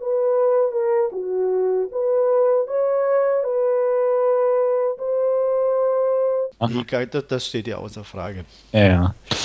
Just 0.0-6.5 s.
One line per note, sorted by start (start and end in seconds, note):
0.00 0.71 B4
0.71 1.10 A#4
1.12 1.89 F#4
1.91 2.67 B4
2.67 3.43 C#5
3.43 4.97 B4
4.98 6.51 C5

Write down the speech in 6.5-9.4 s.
ne? Das, steht ja außer Frage. Ja, ja.